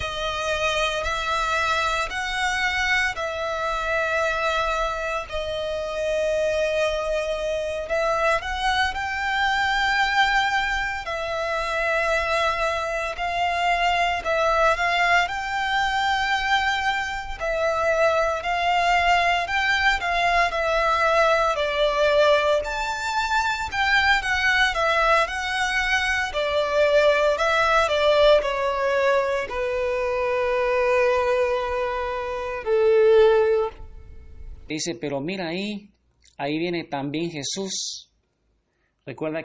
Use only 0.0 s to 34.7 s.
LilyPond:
\new Staff \with { instrumentName = "violin" } { \time 4/4 \tempo 4 = 57 dis''4 e''4 fis''4 e''4~ | e''4 dis''2~ dis''8 e''8 | fis''8 g''2 e''4.~ | e''8 f''4 e''8 f''8 g''4.~ |
g''8 e''4 f''4 g''8 f''8 e''8~ | e''8 d''4 a''4 g''8 fis''8 e''8 | fis''4 d''4 e''8 d''8 cis''4 | b'2. a'4 | }